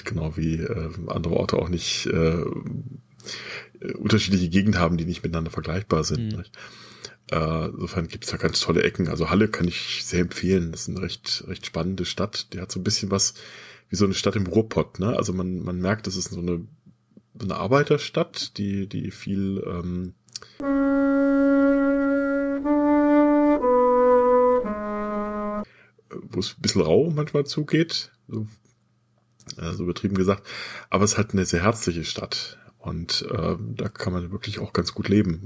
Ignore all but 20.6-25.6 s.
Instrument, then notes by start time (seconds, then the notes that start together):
bassoon
20.60 C#4
22.63 D4
23.60 B3
24.63 G#3